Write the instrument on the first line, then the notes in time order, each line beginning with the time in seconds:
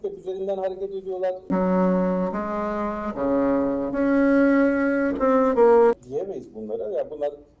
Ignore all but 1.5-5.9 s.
bassoon
1.50 F#3
2.31 G#3
3.14 C#3
3.91 C#4
5.19 C4
5.55 A#3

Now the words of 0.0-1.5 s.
Web üzerinden hareket ediyorlar